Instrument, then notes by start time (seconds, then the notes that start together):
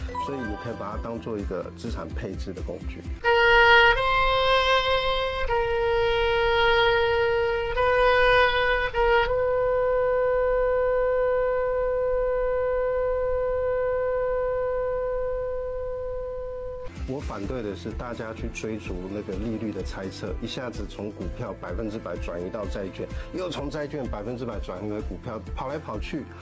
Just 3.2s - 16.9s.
oboe
3.24 A#4
3.95 C5
5.48 A#4
7.75 B4
8.93 A#4
9.27 B4